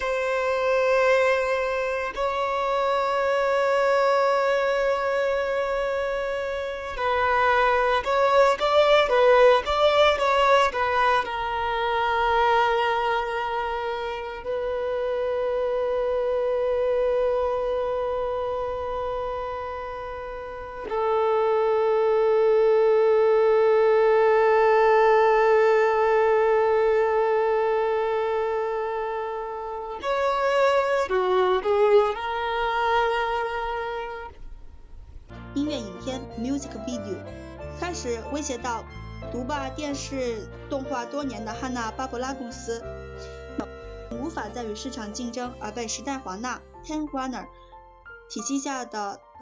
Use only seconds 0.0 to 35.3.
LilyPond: \new Staff \with { instrumentName = "violin" } { \time 4/4 \tempo 4 = 56 c''2 cis''2~ | cis''2~ cis''8 b'4 cis''8 | d''8 b'8 d''8 cis''8 b'8 ais'4.~ | ais'4. b'2~ b'8~ |
b'2.~ b'8 a'8~ | a'1~ | a'1 | cis''4 fis'8 gis'8 ais'2 | }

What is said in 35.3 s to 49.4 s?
音乐影片 （music video），开始威胁到独霸电视动画多年的汉娜·巴伯拉公司。无法再与市场竞争，而被时代华纳 （Time Warner） 体系下的